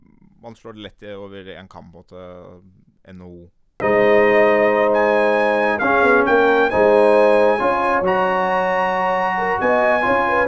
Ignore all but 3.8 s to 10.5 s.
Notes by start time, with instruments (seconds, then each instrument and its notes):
3.80 tuba G#3, trombone D#4, horn C5, trumpet D#5
4.93 trumpet G#5
5.78 tuba C#4, trombone C#4, trumpet F5
5.85 horn G#4
6.02 tuba B3
6.25 tuba A#3, horn A#4, trumpet G5
6.69 tuba G#3, trombone D#4, horn C5, trumpet G#5
7.57 tuba C#4, trombone F4, horn C#5
8.01 tuba F#3, trombone F#4, trumpet A#5
9.37 horn A#4
9.60 tuba B3, horn D#5, trumpet G#5
10.01 tuba C#4, trombone F4, horn C#5
10.28 horn B4